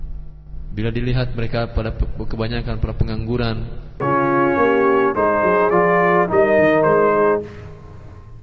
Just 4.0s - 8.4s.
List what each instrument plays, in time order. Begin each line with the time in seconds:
4.00 tuba C#3, trombone C#4, horn F4, trumpet C#5
4.56 tuba A#3, horn G4
5.15 tuba G#3, trombone D#4, horn G#4, trumpet C5
5.42 tuba F#3
5.70 tuba F3, trombone F4, trumpet D5
6.28 tuba G3, trombone D#4, horn A#4, trumpet D#5
6.58 tuba D#3
6.83 tuba G#3, trumpet C5
7.14 horn G#4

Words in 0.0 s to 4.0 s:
Bila dilihat mereka pada kebanyakan para pengangguran